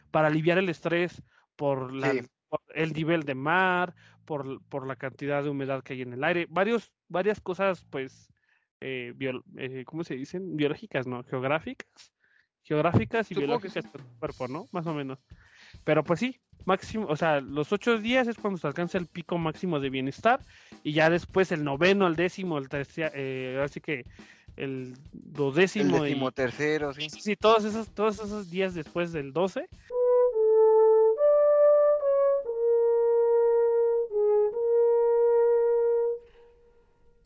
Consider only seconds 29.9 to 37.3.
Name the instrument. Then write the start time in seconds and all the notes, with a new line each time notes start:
horn
29.90 B4
30.32 A4
31.16 D5
32.00 C#5
32.45 A#4
34.10 G#4
34.52 A#4